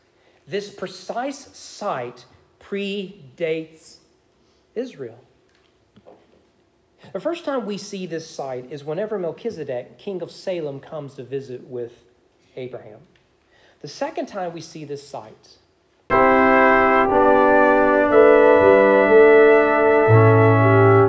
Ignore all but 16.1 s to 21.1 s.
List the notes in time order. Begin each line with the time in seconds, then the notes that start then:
16.10 C4 E4 G4 C5
17.09 B3 D4 D5
18.10 A3 B4 E5
18.60 G3
19.08 A3 A4
20.07 A2
20.13 C#4
20.61 G4